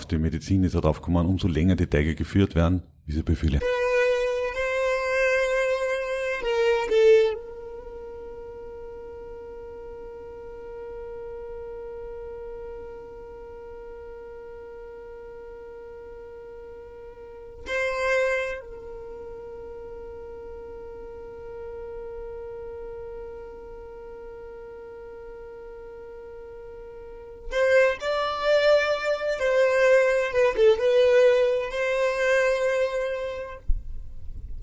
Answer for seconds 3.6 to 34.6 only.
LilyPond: \new Staff \with { instrumentName = "violin" } { \time 4/4 \tempo 4 = 64 b'4 c''2 ais'8 a'8 | ais'1~ | ais'1~ | ais'2. c''4 |
ais'1~ | ais'1~ | ais'4. c''8 d''4. c''8~ | c''8 b'16 a'16 b'4 c''2 | }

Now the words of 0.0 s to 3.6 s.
die Medizin ist ja drauf gekommen, umso länger die Teige geführt werden, wie es bei vielen